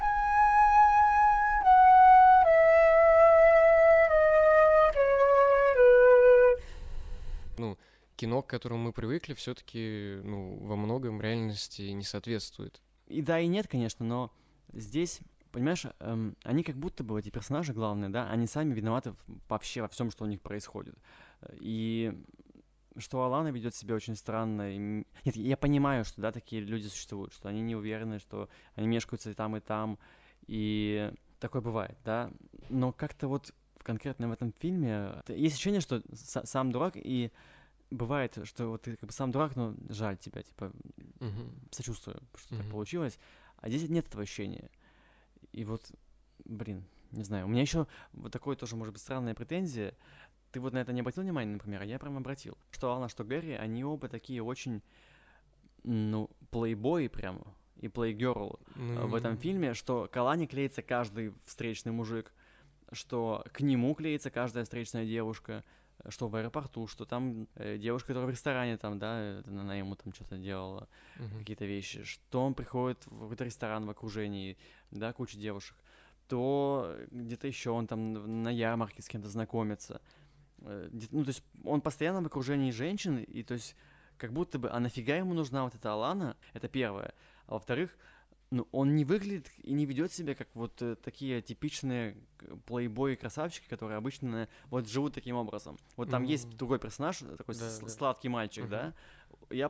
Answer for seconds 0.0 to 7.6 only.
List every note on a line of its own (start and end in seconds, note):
0.00 1.62 G#5
1.62 2.44 F#5
2.44 4.08 E5
4.08 4.91 D#5
4.94 5.75 C#5
5.75 6.57 B4